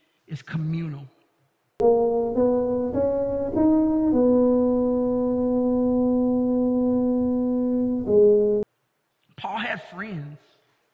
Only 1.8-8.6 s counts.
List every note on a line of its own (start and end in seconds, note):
1.80 2.35 A#3
2.35 2.93 B3
2.93 3.52 C#4
3.55 4.12 D#4
4.12 8.05 B3
8.06 8.63 G#3